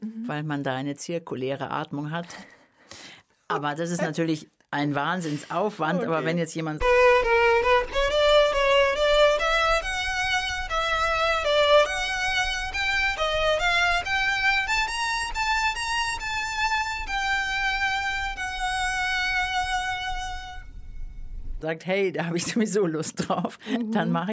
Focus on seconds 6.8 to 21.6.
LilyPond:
\new Staff \with { instrumentName = "violin" } { \time 4/4 \tempo 4 = 139 b'4 ais'4 b'8 cis''8 d''4 | cis''4 d''4 e''4 fis''4~ | fis''4 e''4.~ e''16 d''4 fis''16~ | fis''4.~ fis''16 g''4 dis''4 f''16~ |
f''8. g''4. a''8 ais''4 a''16~ | a''8. ais''4 a''2 g''16~ | g''2~ g''8. fis''4~ fis''16~ | fis''1 | }